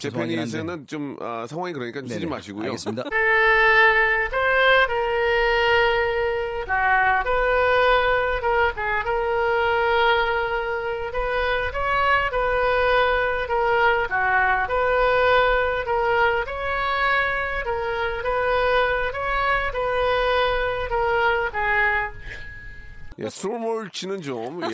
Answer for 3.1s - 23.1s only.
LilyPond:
\new Staff \with { instrumentName = "oboe" } { \time 4/4 \tempo 4 = 101 a'2 c''4 ais'4~ | ais'2 fis'4 b'4~ | b'4 ais'8 gis'8 ais'2~ | ais'4. b'4 cis''4 b'8~ |
b'4. ais'4 fis'4 b'8~ | b'4. ais'4 cis''4.~ | cis''8 ais'4 b'4. cis''4 | b'2 ais'4 gis'4 | }